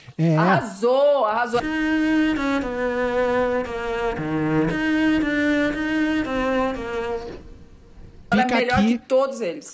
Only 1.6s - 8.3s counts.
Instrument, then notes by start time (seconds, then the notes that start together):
cello
1.60 D#4
2.36 C#4
2.62 B3
3.65 A#3
4.17 D#3
4.70 D#4
5.21 D4
5.73 D#4
6.25 C4
6.75 A#3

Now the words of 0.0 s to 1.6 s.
É, Arrasou, arrasou.